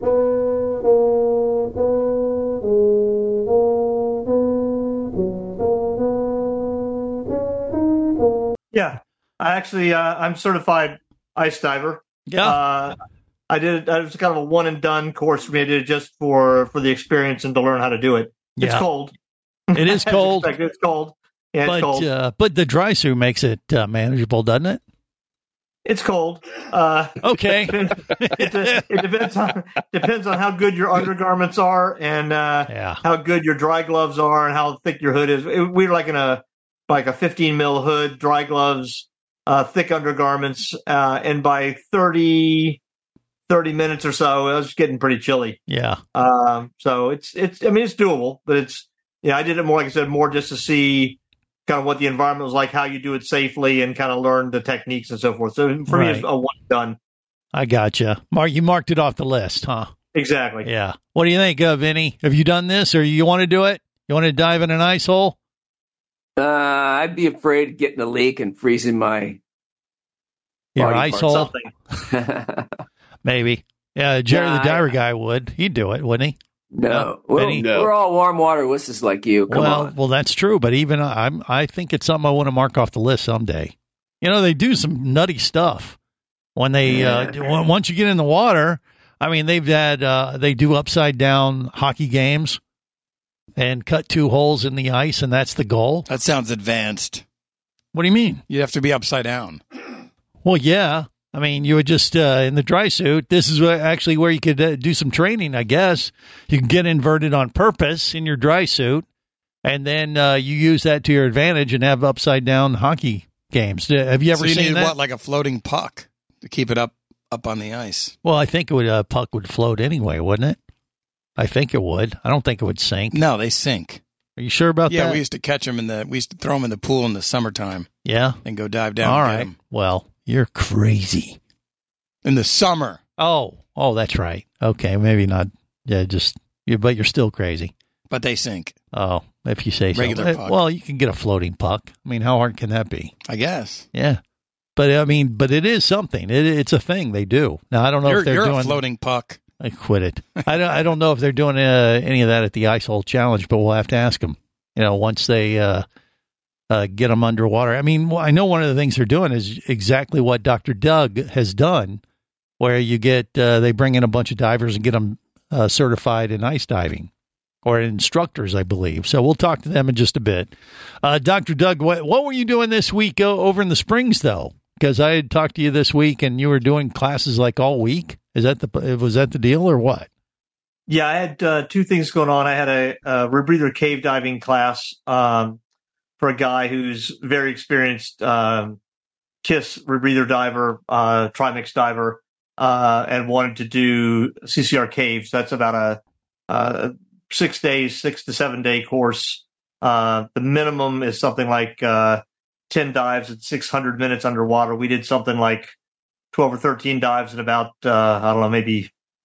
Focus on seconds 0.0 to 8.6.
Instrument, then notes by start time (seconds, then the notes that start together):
tuba
0.02 B3
0.83 A#3
1.76 B3
2.61 G#3
3.46 A#3
4.26 B3
5.15 F#3
5.59 A#3
5.97 B3
7.29 C#4
7.72 D#4
8.19 A#3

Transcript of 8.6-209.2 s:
Yeah, I actually uh, I'm certified ice diver. Yeah. Uh, I did. It was kind of a one and done course for me. I did it just for for the experience and to learn how to do it. It's Yeah. cold. It is cold. It's cold. Yeah, but it's cold. Uh, but the dry suit makes it uh, manageable, doesn't it? It's cold. Uh, Okay. it, it depends on depends on how good your undergarments are and uh, Yeah. how good your dry gloves are and how thick your hood is. It- we're like in a like a 15 mil hood, dry gloves, uh, thick undergarments, uh, and by 30, 30 minutes or so, it was getting pretty chilly. Yeah. Um, so it's it's I mean it's doable, but it's yeah I did it more like I said more just to see kind of what the environment was like, how you do it safely, and kind of learn the techniques and so forth. So for me, it's a one done. I gotcha. Mark, you marked it off the list, huh? Exactly. Yeah. What do you think, uh, Vinny? Have you done this, or you want to do it? You want to dive in an ice hole? Uh, I'd be afraid of getting a leak and freezing my Your body ice parts. hole? Maybe. Yeah, Jerry Nah, the diver guy would. He'd do it, wouldn't he? No, Uh, we're, Vinny? we're all warm water wusses like you. Come well, on. well, that's true. But even I'm, I think it's something I want to mark off the list someday. You know, they do some nutty stuff when they yeah. uh, once you get in the water. I mean, they've had uh, they do upside down hockey games and cut two holes in the ice, and that's the goal. That sounds advanced. What do you mean? You'd have to be upside down. Well, yeah. I mean, you would just uh, in the dry suit. This is actually where you could uh, do some training, I guess. You can get inverted on purpose in your dry suit, and then uh, you use that to your advantage and have upside down hockey games. Uh, Have you ever so you seen need that? what, like a floating puck to keep it up up on the ice? well, I think it would. Uh, puck would float anyway, wouldn't it? I think it would. I don't think it would sink. No, they sink. Are you sure about yeah, that? Yeah, we used to catch them in the. We used to throw them in the pool in the summertime yeah. and go dive down. All right. Well, you're crazy. in the summer. Oh, oh, that's right. Okay, maybe not. Yeah, just you, but you're still crazy. But they sink. Oh, if you say so. Regular Eh, puck. Well, you can get a floating puck. I mean, how hard can that be? I guess. Yeah. But I mean, but it is something. It, it's a thing they do. Now I don't know You're, if they're you're doing a floating puck. I quit it. I don't. I don't know if they're doing uh, any of that at the ice hole challenge, but we'll have to ask them. You know, once they uh, uh, get them underwater. I mean, I know one of the things they're doing is exactly what Doctor Doug has done, where you get uh, they bring in a bunch of divers and get them uh, certified in ice diving or instructors, I believe. So we'll talk to them in just a bit. Uh, Doctor Doug, what, what were you doing this week uh, over in the Springs, though? Because I had talked to you this week, and you were doing classes like all week. Is that the was that the deal or what? Yeah, I had uh, two things going on. I had a, a rebreather cave diving class um, for a guy who's very experienced um, KISS rebreather diver, uh, trimix diver, uh, and wanted to do CCR caves. That's about a, uh six days, six to seven day course. Uh, the minimum is something like uh, 10 dives at 600 minutes underwater. We did something like 12 or 13 dives in about, uh, I don't know, maybe